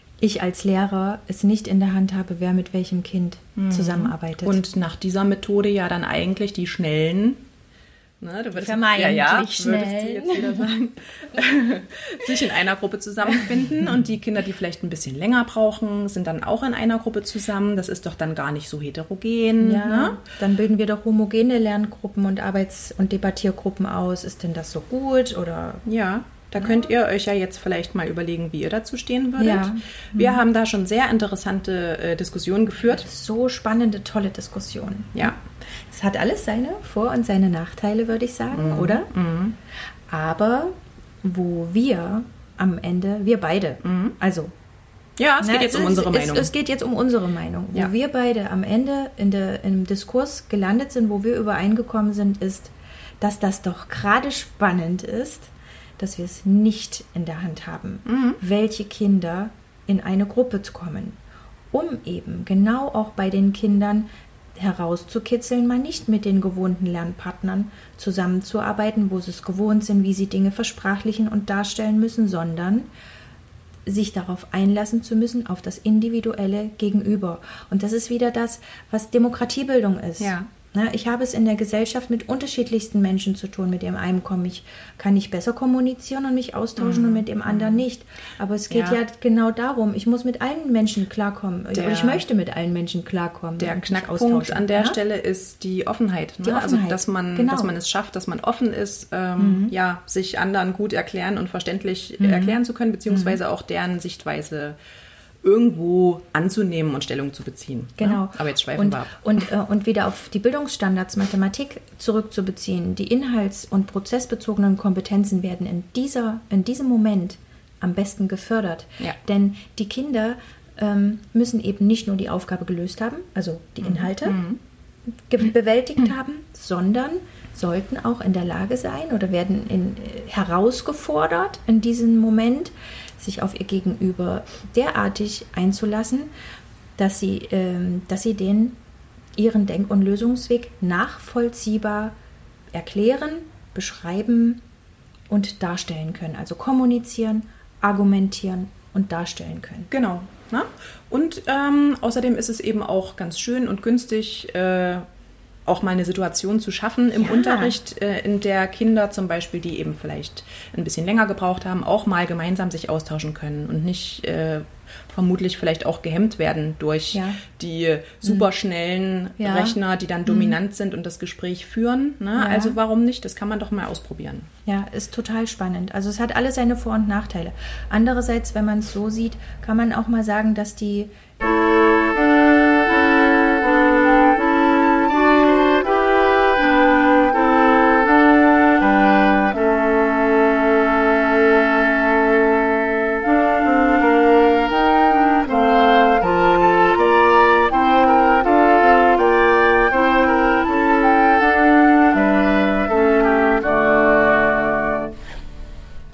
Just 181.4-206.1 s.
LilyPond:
<<
  \new Staff \with { instrumentName = "flute" } { \time 4/4 \tempo 4 = 81 cis''4 fis''2~ fis''8 g''8 | a''2 g''2~ | g''4 fis''4 g''4 e''4~ | e''1 |
f''2 g''4 f''4 | a''4 ais''4 g''4 f''4 | g''2 a''8 g''8 fis''4 | e''2 d''2 | }
  \new Staff \with { instrumentName = "oboe" } { \time 4/4 a'1~ | a'4 d''8 c''8 b'2 | a'2 b'4 a'4~ | a'1~ |
a'4 ais'2 c''4 | ais'8 a'8 d''4 c''8 ais'8 a'4 | d''4 c''8 ais'8 a'2 | b'4 a'8 g'8 fis'2 | }
  \new Staff \with { instrumentName = "clarinet" } { \time 4/4 e'4 d'4 e'4 d'4 | e'4 fis'4 g'4 d'4 | e'4 d'2 cis'4~ | cis'1 |
d'2 dis'8 d'8 c'4 | f'2 e'4 f'4~ | f'4 e'2 d'4~ | d'4 cis'4 a2 | }
  \new Staff \with { instrumentName = "bassoon" } { \time 4/4 a4 d'4 cis'4 b4 | cis'4 d'4 e'4 b4 | c'4 d'4 g4 a4~ | a1 |
d'8 c'8 ais4 dis'4 a4 | f4 ais4 c'4 d'8 c'8 | ais4 c'4 cis'4 d'4 | g4 a4 d2 | }
>>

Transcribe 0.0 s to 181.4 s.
Ich als Lehrer es nicht in der Hand habe, wer mit welchem Kind zusammenarbeitet. und nach dieser Methode ja dann eigentlich die schnellen Ne, du würdest, Vermeintlich ja, ja, würdest du schnell. jetzt wieder sagen, sich in einer Gruppe zusammenfinden und die Kinder, die vielleicht ein bisschen länger brauchen, sind dann auch in einer Gruppe zusammen. Das ist doch dann gar nicht so heterogen. ja, Ne? dann bilden wir doch homogene Lerngruppen und Arbeits- und Debattiergruppen aus. Ist denn das so gut oder Ja, da könnt ihr euch ja jetzt vielleicht mal überlegen, wie ihr dazu stehen würdet. Ja. Wir haben da schon sehr interessante äh, Diskussionen geführt. so spannende, tolle Diskussionen? Ja, Es hat alles seine Vor- und seine Nachteile, würde ich sagen, Mhm. oder? Aber wo wir am Ende, wir beide, also ja, es Ne, geht jetzt um ist- unsere es, Meinung. Es geht jetzt um unsere Meinung. Wo Ja. wir beide am Ende in der, im Diskurs gelandet sind, wo wir übereingekommen sind, ist, dass das doch gerade spannend ist, dass wir es nicht in der Hand haben, Mhm. welche Kinder in eine Gruppe kommen, um eben genau auch bei den Kindern herauszukitzeln, mal nicht mit den gewohnten Lernpartnern zusammenzuarbeiten, wo sie es gewohnt sind, wie sie Dinge versprachlichen und darstellen müssen, sondern sich darauf einlassen zu müssen, auf das individuelle Gegenüber. Und das ist wieder das, was Demokratiebildung ist. Ja. Ne, ich habe es in der Gesellschaft mit unterschiedlichsten Menschen zu tun. Mit dem einen komme ich, kann ich besser kommunizieren und mich austauschen mhm. und mit dem anderen nicht. Aber es geht ja. ja. genau darum, ich muss mit allen Menschen klarkommen. Der, ich möchte mit allen Menschen klarkommen. Der Knackpunkt an der ja? Stelle ist die Offenheit. Ne? Die also, Offenheit. Also, dass man, genau. dass man es schafft, dass man offen ist, ähm, mhm. ja, sich anderen gut erklären und verständlich mhm. erklären zu können, beziehungsweise mhm. auch deren Sichtweise irgendwo anzunehmen und Stellung zu beziehen. Genau. Ja? Aber jetzt schweifen und, wir ab. Und, äh, und wieder auf die Bildungsstandards Mathematik zurückzubeziehen. Die inhalts- und prozessbezogenen Kompetenzen werden in, dieser, in diesem Moment am besten gefördert. Ja. Denn die Kinder ähm, müssen eben nicht nur die Aufgabe gelöst haben, also die mhm. Inhalte mhm. bewältigt mhm. haben, sondern sollten auch in der Lage sein oder werden in, äh, herausgefordert in diesem Moment, sich auf ihr Gegenüber derartig einzulassen, dass sie, ähm, dass sie den ihren Denk- und Lösungsweg nachvollziehbar erklären, beschreiben und darstellen können. Also kommunizieren, argumentieren und darstellen können. Genau. Ne? Und ähm, außerdem ist es eben auch ganz schön und günstig, äh, auch mal eine Situation zu schaffen im ja. Unterricht, äh, in der Kinder zum Beispiel, die eben vielleicht ein bisschen länger gebraucht haben, auch mal gemeinsam sich austauschen können und nicht äh, vermutlich vielleicht auch gehemmt werden durch ja. die superschnellen mhm. ja. Rechner, die dann dominant mhm. sind und das Gespräch führen. Ne? Also warum nicht? Das kann man doch mal ausprobieren. Ja, ist total spannend. Also es hat alle seine Vor- und Nachteile. Andererseits, wenn man es so sieht, kann man auch mal sagen, dass die